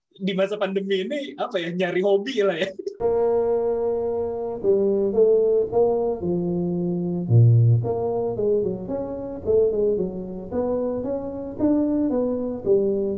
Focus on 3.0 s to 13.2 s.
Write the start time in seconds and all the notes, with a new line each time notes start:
3.00 A#3
4.62 G3
5.12 A3
5.72 A#3
6.21 F3
7.28 A#2
7.84 A#3
8.36 G#3
8.63 F#3
8.88 C#4
9.45 A3
9.71 G#3
9.97 F#3
10.51 B3
11.03 C#4
11.59 D4
12.09 B3
12.64 G3